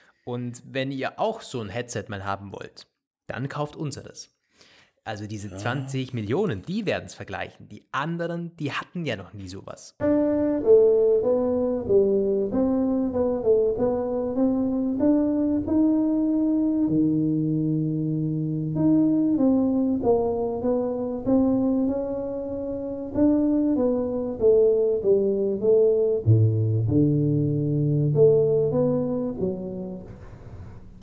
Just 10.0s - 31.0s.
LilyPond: \new Staff \with { instrumentName = "tuba" } { \time 4/4 \tempo 4 = 96 d'4 a4 b4 g4 | c'4 b8 a8 b4 c'4 | d'4 dis'2 dis4~ | dis2 dis'4 c'4 |
ais4 b4 c'4 cis'4~ | cis'4 d'4 b4 a4 | g4 a4 a,4 d4~ | d4 a4 b4 fis4 | }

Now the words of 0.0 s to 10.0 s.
Und wenn ihr auch so ein Headset mal haben wollt, dann kauft unseres. Also diese ja. 20 Millionen, die werden es vergleichen. Die anderen, die hatten ja noch nie sowas.